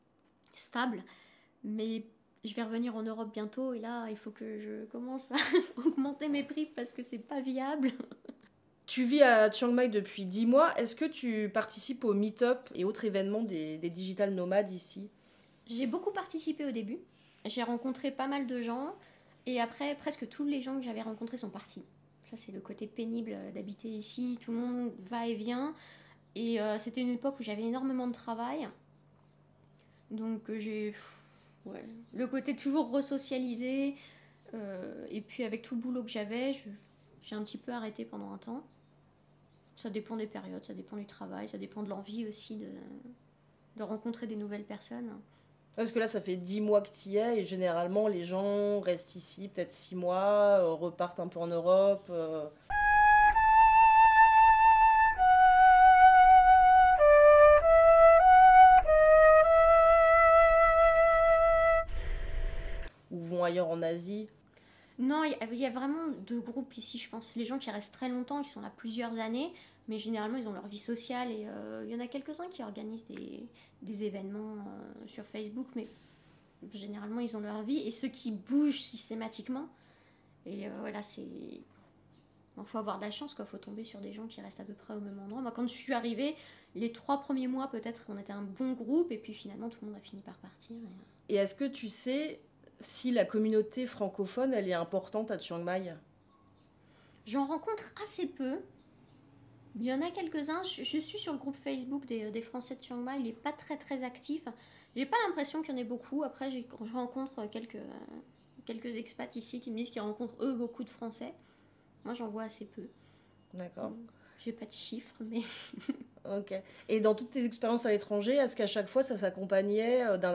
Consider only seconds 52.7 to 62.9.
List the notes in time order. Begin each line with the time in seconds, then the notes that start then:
52.70 G#5
53.33 A5
55.15 F#5
56.98 D5
57.61 E5
58.19 F#5
58.84 D#5
59.42 E5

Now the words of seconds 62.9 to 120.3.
ou vont ailleurs en Asie. Non, il y, a vraiment deux groupes ici, je pense. Les gens qui restent très longtemps, qui sont là plusieurs années, mais généralement ils ont leur vie sociale et euh, il y en a quelques-uns qui organisent des, événements sur Facebook, mais généralement ils ont leur vie et ceux qui bougent systématiquement. Et voilà, c'est. Il faut avoir de la chance, quoi. faut tomber sur des gens qui restent à peu près au même endroit. Moi, quand je suis arrivée, les trois premiers mois, peut-être, on était un bon groupe, et puis finalement, tout le monde a fini par partir. Et, et est-ce que tu sais si la communauté francophone, elle est importante à Chiang Mai? J'en rencontre assez peu. Il y en a quelques-uns. Je, suis sur le groupe Facebook des, des, Français de Chiang Mai. Il n'est pas très très actif. J'ai pas l'impression qu'il y en ait beaucoup. Après, je rencontre quelques, quelques expats ici qui me disent qu'ils rencontrent eux beaucoup de Français. Moi, j'en vois assez peu. D'accord. J'ai pas de chiffres, mais. ok. Et dans toutes tes expériences à l'étranger, est-ce qu'à chaque fois ça s'accompagnait euh, d'un